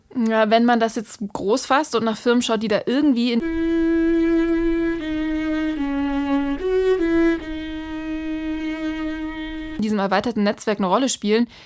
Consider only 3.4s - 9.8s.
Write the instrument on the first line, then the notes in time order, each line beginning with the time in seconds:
viola
3.40 E4
5.00 D#4
5.76 C#4
6.59 F#4
6.98 E4
7.40 D#4